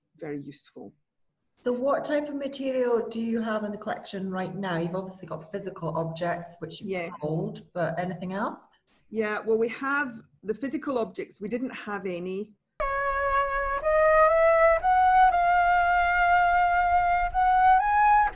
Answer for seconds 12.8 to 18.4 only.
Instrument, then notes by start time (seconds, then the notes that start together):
flute
12.80 C#5
13.81 D#5
14.28 E5
14.81 F#5
15.30 F5
17.31 F#5
17.79 G#5